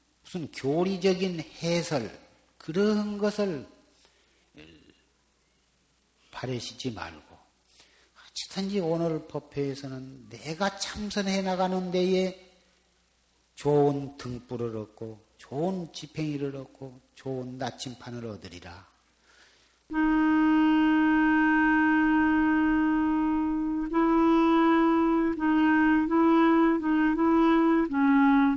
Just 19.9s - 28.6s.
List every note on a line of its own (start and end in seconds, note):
19.90 23.88 D#4
23.90 25.34 E4
25.36 26.07 D#4
26.07 26.79 E4
26.79 27.15 D#4
27.15 27.87 E4
27.88 28.56 C#4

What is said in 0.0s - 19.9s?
무슨 교리적인 해설, 그런 것을 바라시지 말고, 어찌든지 오늘 법회에서는 내가 참선해 나가는 데에 좋은 등불을 얻고, 좋은 지팽이를 얻고, 좋은 나침판을 얻으리라.